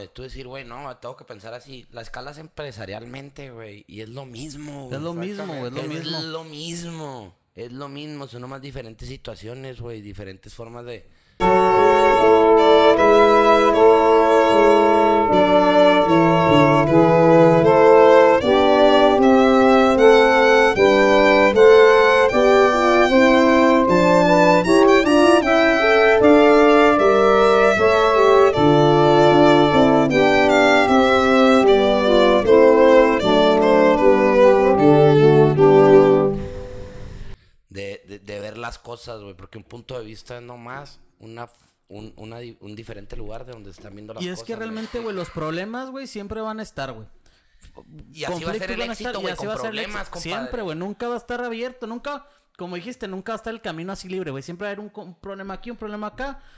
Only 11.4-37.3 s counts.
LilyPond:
<<
  \new Staff \with { instrumentName = "violin" } { \time 4/4 \tempo 4 = 77 cis''4. d''8 e''4 cis''4~ | cis''4 d''4 cis''4 b'4 | c''4 d''4 e''4 fis''4 | g''4 fis''4 g''2 |
a''4 ais''16 g''16 ais''8 g''4 f''4 | e''2 d''2 | g''8 f''8 e''4 d''4 c''4 | d''8 c''8 b'4 a'4 g'4 | }
  \new Staff \with { instrumentName = "saxophone" } { \time 4/4 a'2 b'4 a'4~ | a'2. gis'4 | a'4 g'2 a'4 | b'4 c''4 d''4 c''4~ |
c''8 b'8 cis''8 d''8 e''4 d''4~ | d''4 cis''4 a'2 | g'2~ g'8 f'8 e'4 | d'4. g'4 fis'8 d'4 | }
  \new Staff \with { instrumentName = "horn" } { \time 4/4 fis'4 e'2.~ | e'4 d'4 e'2~ | e'4 d'4 c'2 | d'4 a'4 g'8 f'8 e'4 |
d'4 g'8 f'8 e'8 a'4. | ais'4 a'8 g'8 f'4. e'8 | d'4 c'4 b4 c'4 | a4 b8. c'16 d'8 a8 b4 | }
  \new Staff \with { instrumentName = "tuba" } { \time 4/4 fis8 gis8 a4 gis4 a4 | gis4 fis4 e8 d8 e4 | a4 b4 c'4 a4 | g4 a4 b4 c'4 |
f4 e'8 d'16 e'16 cis'4 d'4 | g4 a4 d4 d'8 c'8 | b4 c'4 g4 a4 | fis4 g4 d4 g4 | }
>>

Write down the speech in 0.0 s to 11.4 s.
de tú decir, güey, no, tengo que pensar así, la escala es empresarialmente, güey, y es lo mismo, güey. Es lo mismo, güey, es lo es mismo. lo mismo, es lo mismo, son nomás diferentes situaciones, güey, diferentes formas de,